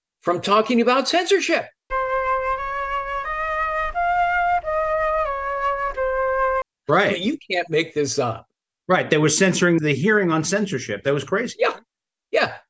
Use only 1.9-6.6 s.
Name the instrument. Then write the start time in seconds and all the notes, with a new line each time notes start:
flute
1.90 C5
2.57 C#5
3.24 D#5
3.93 F5
4.63 D#5
5.25 C#5
5.95 C5